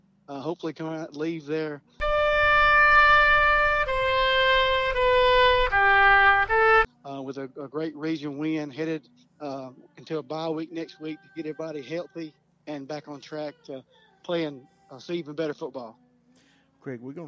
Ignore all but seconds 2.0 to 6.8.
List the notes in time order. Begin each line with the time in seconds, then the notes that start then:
2.00 D5
3.86 C5
4.94 B4
5.71 G4
6.49 A4